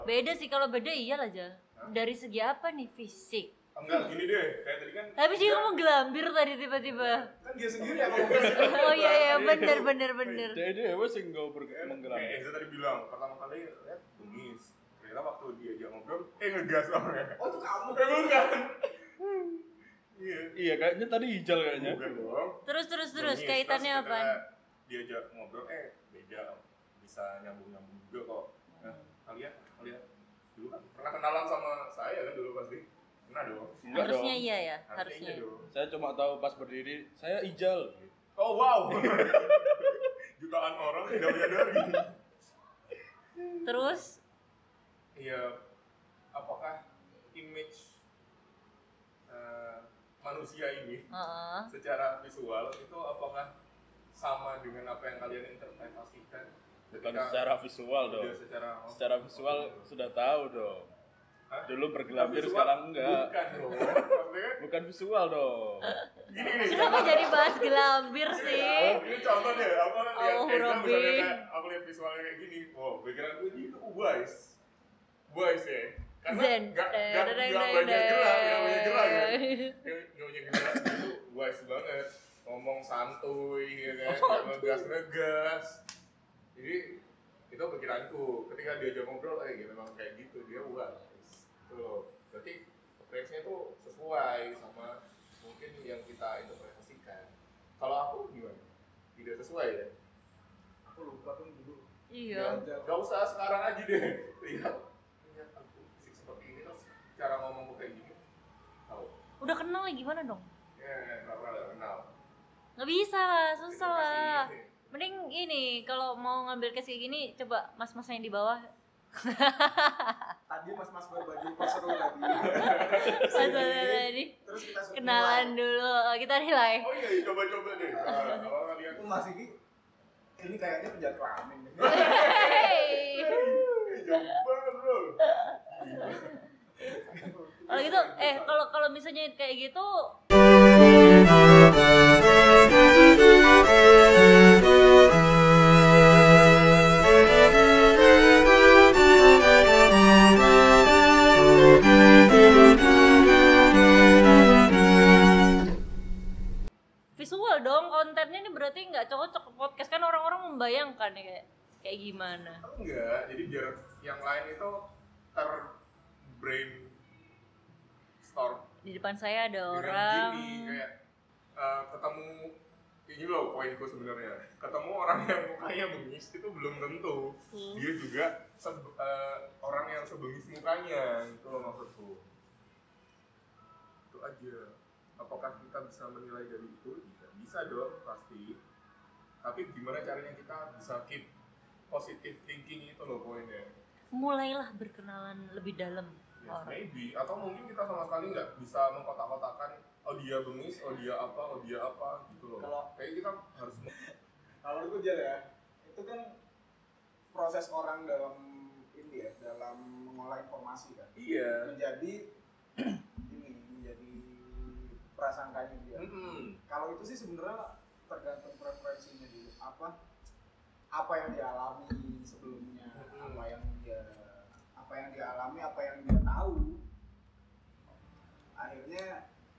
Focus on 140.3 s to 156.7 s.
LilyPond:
<<
  \new Staff \with { instrumentName = "violin" } { \time 4/4 \tempo 4 = 125 d''2 e''4 fis''4 | e''4 g''4 fis''4 e''4 | fis''4 dis''4 e''2~ | e''1 |
fis''4 g''4 a''4 g''8 a''8 | ais''4 a''2. | g''4 e''4 fis''4 g''4 | fis''4 e''4 fis''2 | }
  \new Staff \with { instrumentName = "violin" } { \time 4/4 b'4 a'4 b'8 cis''8 d''4 | cis''4 b'4 a'8 b'8 cis''4~ | cis''4 b'2.~ | b'2 cis''8 d''8 e''4 |
c''8 b'4. d''2~ | d''4 e''4 d''4. c''8 | b'4 a'8 g'8 fis'2 | b'2 ais'2 | }
  \new Staff \with { instrumentName = "viola" } { \time 4/4 g'4 d'4 g'4 a'4~ | a'4 d'8 e'8 fis'8 g'8 a'4~ | a'4 fis'4 gis'2~ | gis'2 a'2~ |
a'4 g'4 fis'4 g'4~ | g'2. fis'4 | d'4 c'4 cis'4 d'4~ | d'4 cis'8 b8 cis'2 | }
  \new Staff \with { instrumentName = "cello" } { \time 4/4 g4. fis8 e4 d4 | a4 b8 cis'8 d'4 a4 | fis4 b4 e2~ | e2 a8 b8 cis'4 |
dis'4 e'4 d'8 c'8 b8 a8 | g4 c'4 d'4 d4 | g4 a4 ais4 b4 | g2 fis2 | }
>>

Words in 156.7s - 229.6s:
visual dong kontennya ini berarti nggak cocok podcast. Kan orang-orang membayangkan ya kayak kayak gimana. Enggak, jadi biar yang lain itu ter brain storm di depan saya ada dengan orang. gini kayak eh, ketemu ini loh poinku sebenarnya. Ketemu orang yang mukanya bengis itu belum tentu. Hmm. dia juga eh, orang yang sebengis mukanya itu loh maksudku itu aja apakah kita bisa menilai dari itu tidak bisa dong pasti tapi gimana caranya kita bisa keep positive thinking itu loh poinnya mulailah berkenalan lebih dalam Yes, orang maybe atau mungkin kita sama sekali nggak bisa mengkotak-kotakan oh dia bengis, oh dia apa, oh dia apa gitu loh. Kalau- kayak kita harus Kalau itu aja ya, itu kan proses orang dalam ini ya, dalam mengolah informasi kan. iya. Menjadi prasangkanya dia. Mm-mm. Kalau itu sih sebenarnya tergantung preferensinya dulu. Apa apa yang dia alami sebelumnya, Hmm. apa yang dia apa yang dia alami, apa yang dia tahu. Akhirnya